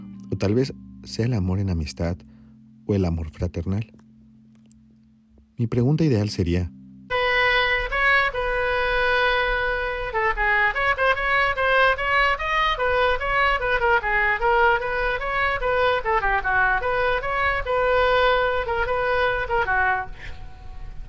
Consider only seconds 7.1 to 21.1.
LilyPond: \new Staff \with { instrumentName = "oboe" } { \time 4/4 \tempo 4 = 148 b'2 cis''4 b'4~ | b'2.~ b'8 a'8 | gis'4 cis''8 c''8 cis''4 c''4 | cis''4 dis''4 b'4 cis''4 |
b'8 ais'8 gis'4 ais'4 b'4 | cis''4 b'4 a'8 g'8 fis'4 | b'4 cis''4 b'2~ | b'8 ais'8 b'4. ais'8 fis'4 | }